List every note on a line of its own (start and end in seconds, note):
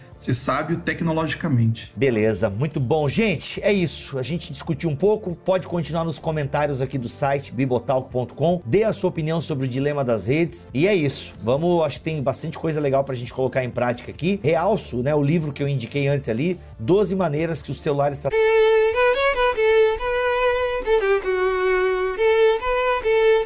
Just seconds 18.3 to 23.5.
18.31 18.93 A4
18.93 19.14 B4
19.14 19.34 C#5
19.34 19.55 B4
19.55 19.97 A4
19.98 20.82 B4
20.85 21.00 A4
21.00 21.21 G4
21.24 22.17 F#4
22.17 22.59 A4
22.60 23.02 B4
23.03 23.45 A4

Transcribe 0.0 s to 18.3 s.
Ser sábio tecnologicamente. Beleza, muito bom. Gente, é isso. A gente discutiu um pouco. Pode continuar nos comentários aqui do site bibotalk.com. Dê a sua opinião sobre o dilema das redes. E é isso. Vamos, acho que tem bastante coisa legal pra gente colocar em prática aqui. Realço, né, o livro que eu indiquei antes ali, 12 maneiras que o celular está